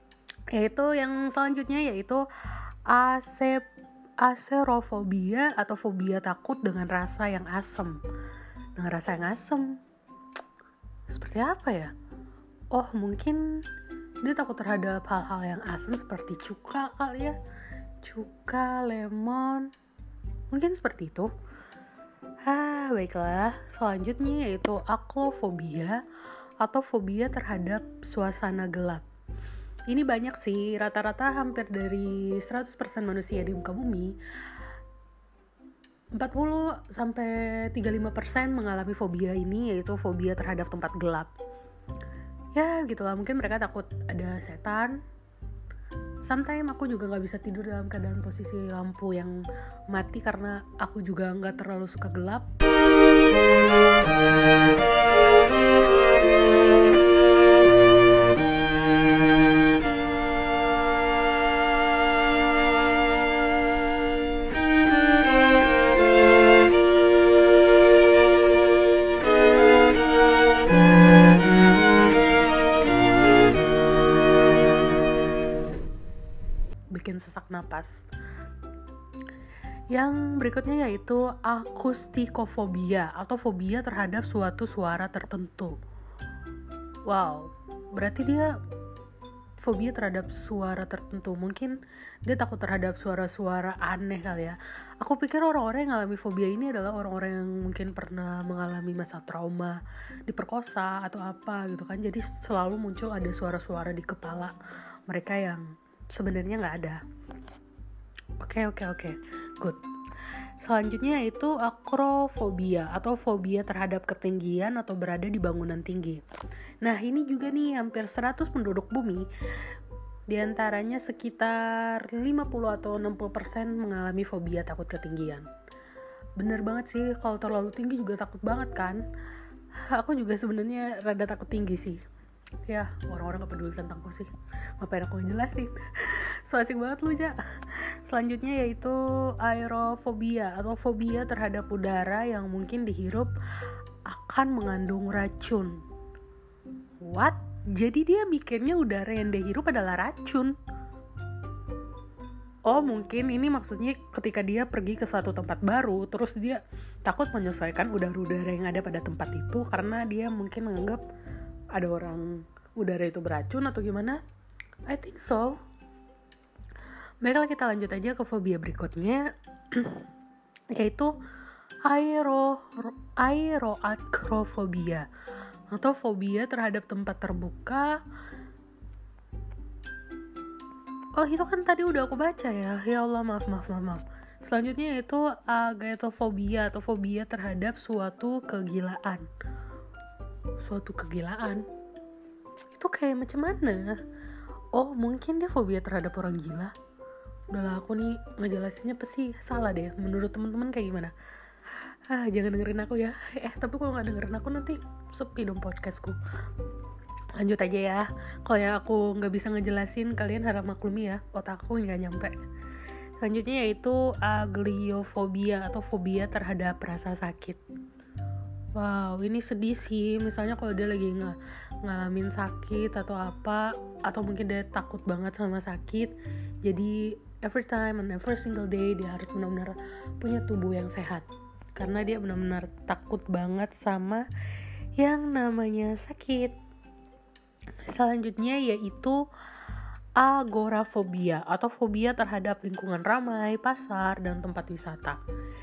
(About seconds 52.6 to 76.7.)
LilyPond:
<<
  \new Staff \with { instrumentName = "violin" } { \time 4/4 \tempo 4 = 83 dis''4. f''8 g''4 f''4 | dis''2 d''2 | g''2 f''2~ | f''1~ |
f''8 g''2 f''4 d''8~ | d''2. dis''8 f''8 | fis''4 gis''4 fis''4 f''8 dis''8 | f''4 dis''2. | }
  \new Staff \with { instrumentName = "violin" } { \time 4/4 ais'4 c''8 d''8 dis''4 d''4 | c''2 ais'2~ | ais'1~ | ais'1~ |
ais'4. c''2 ais'8~ | ais'2. gis'4 | ais'4 b'4 ais'2~ | ais'8 gis'8 fis'2. | }
  \new Staff \with { instrumentName = "viola" } { \time 4/4 g'4 gis'4 ais'4. gis'8 | g'4 f'2. | dis'2 d'2~ | d'1~ |
d'8 dis'2 f'4.~ | f'2. dis'4~ | dis'4 d'4 dis'2 | d'4 ais2. | }
  \new Staff \with { instrumentName = "cello" } { \time 4/4 dis'4 gis4 dis4 ais4 | c'8 ais8 a4 ais4 ais,4 | dis2 ais2~ | ais1~ |
ais8 dis'8 d'8 c'8 ais8 a4 ais8~ | ais2. b4 | ais4 f4 fis8 gis8 ais4 | ais,4 dis2. | }
>>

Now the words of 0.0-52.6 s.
Yaitu yang selanjutnya yaitu asep aserofobia atau fobia takut dengan rasa yang asem. Dengan rasa yang asem. Seperti apa ya? Oh, mungkin dia takut terhadap hal-hal yang asam seperti cuka kali ya. Cuka, lemon. Mungkin seperti itu. Ah, baiklah. Selanjutnya yaitu aklofobia atau fobia terhadap suasana gelap ini banyak sih rata-rata hampir dari 100% manusia di muka bumi 40 sampai 35% mengalami fobia ini yaitu fobia terhadap tempat gelap. Ya gitulah mungkin mereka takut ada setan. Sometimes aku juga nggak bisa tidur dalam keadaan posisi lampu yang mati karena aku juga nggak terlalu suka gelap,